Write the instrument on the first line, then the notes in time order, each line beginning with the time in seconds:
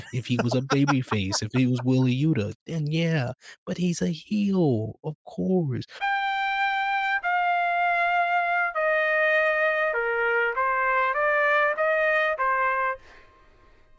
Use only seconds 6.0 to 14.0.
trumpet
6.00 G5
7.23 F5
8.74 D#5
9.93 A#4
10.55 C5
11.14 D5
11.77 D#5
12.37 C5